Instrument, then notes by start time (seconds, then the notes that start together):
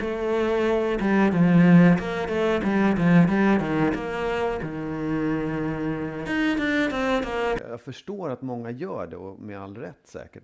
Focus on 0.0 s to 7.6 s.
cello
0.00 A3
1.00 G3
1.32 F3
1.98 A#3
2.28 A3
2.63 G3
2.97 F3
3.28 G3
3.59 D#3
3.94 A#3
4.62 D#3
6.26 D#4
6.58 D4
6.90 C4
7.23 A#3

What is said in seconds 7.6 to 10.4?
Jag förstår att många gör det och med all rätt säkert.